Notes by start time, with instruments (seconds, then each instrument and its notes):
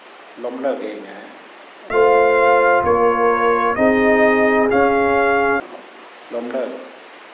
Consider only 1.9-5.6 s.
1.90 tuba A3, trombone F4, horn C5, trumpet F5
2.83 tuba A#3, horn A#4, trumpet C#5
3.75 tuba C4, trombone D#4, horn G#4, trumpet D#5
4.69 trombone C#4, tuba C#4, trumpet F5